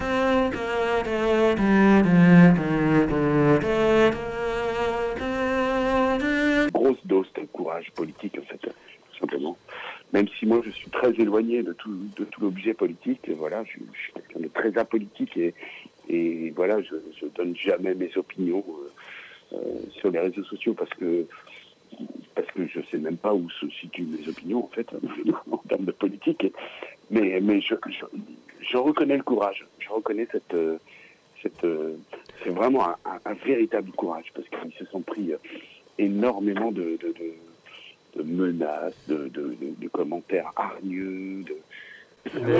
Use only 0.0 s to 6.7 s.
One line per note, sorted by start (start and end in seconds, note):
0.00 0.52 C4
0.54 1.05 A#3
1.05 1.57 A3
1.58 2.04 G3
2.04 2.56 F3
2.57 3.08 D#3
3.09 3.61 D3
3.62 4.12 A3
4.12 5.16 A#3
5.19 6.20 C4
6.20 6.69 D4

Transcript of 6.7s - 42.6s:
grosse dose de courage politique en fait, tout simplement. Même si moi je suis très éloigné de tout, de tout l'objet politique, voilà, je, suis quelqu'un de très apolitique et, voilà, je, je donne jamais mes opinions sur les réseaux sociaux parce que parce que je sais même pas où se situent mes opinions en fait en termes de politique. Mais mais je, je, je reconnais le courage, je reconnais cette euh, cette euh, c'est vraiment un, un- un véritable courage parce qu'ils se sont pris euh, énormément de, de, de, de menaces, de, de, de, de commentaires hargneux, de, Et Mais,